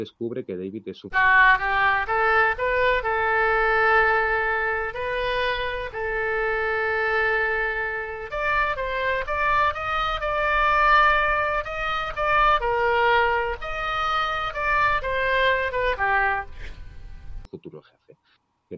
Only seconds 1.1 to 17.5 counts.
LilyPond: \new Staff \with { instrumentName = "oboe" } { \time 4/4 \tempo 4 = 125 fis'4 g'4 a'4 b'4 | a'1 | b'2 a'2~ | a'2. d''4 |
c''4 d''4 dis''4 d''4~ | d''2 dis''4 d''4 | ais'2 dis''2 | d''4 c''4. b'8 g'4 | }